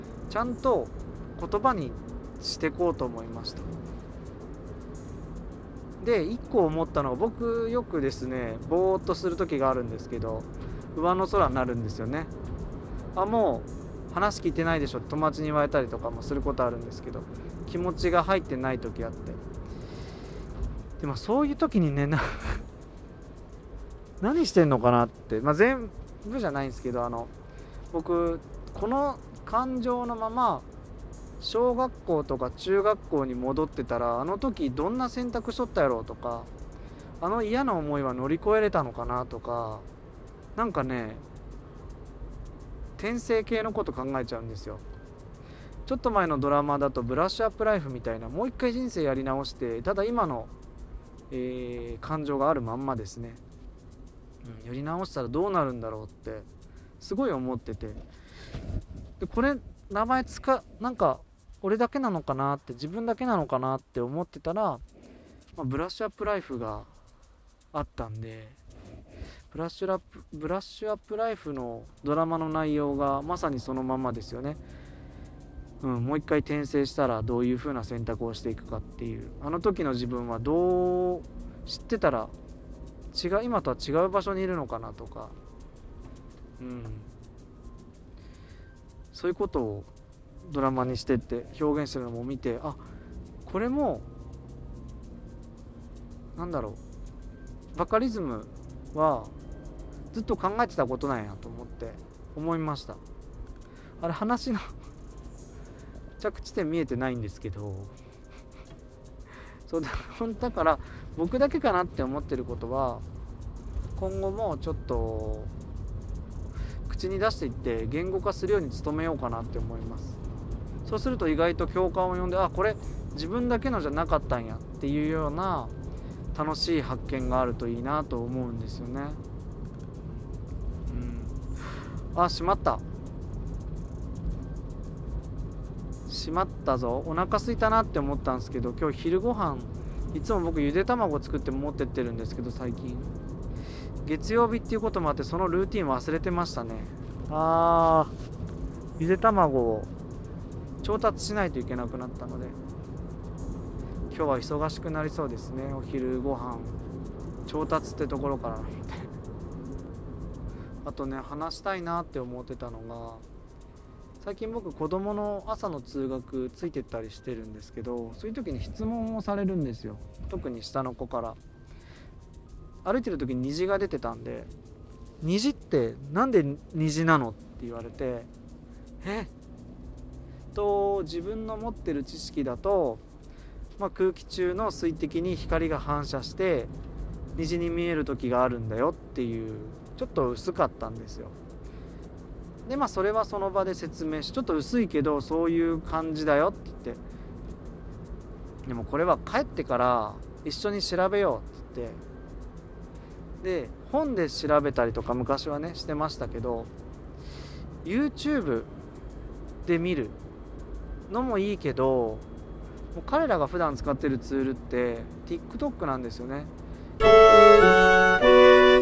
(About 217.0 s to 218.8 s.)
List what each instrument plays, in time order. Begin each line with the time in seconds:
217.00 tuba A3, clarinet A4 E5, viola C#5
217.31 tuba G#3
217.60 tuba F#3, clarinet F#5
218.20 tuba B3, clarinet F#4 D5, viola B4